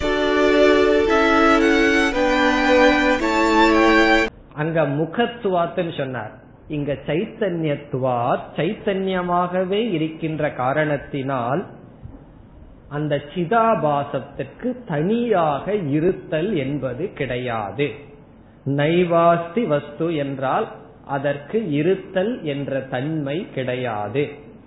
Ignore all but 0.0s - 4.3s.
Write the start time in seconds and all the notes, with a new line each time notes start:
0.00 D4 F#4 A4 D5
1.06 C#4 E4 E5
1.60 F#5
2.11 B3 D4 B4 G5
3.19 A3 E4 C#5 A5
3.74 G5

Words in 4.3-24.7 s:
அங்க முகத்துவாத்துன்னு சொன்னார். இங்க சைத்தன்யத்துவாத் சைத்தன்யமாகவே இருக்கின்ற காரணத்தினால் அந்த சிதாபாசத்திற்கு தனியாக இருத்தல் என்பது கிடையாது. நைவாஸ்தி வஸ்து என்றால் அதற்கு இருத்தல் என்ற தன்மை கிடையாது.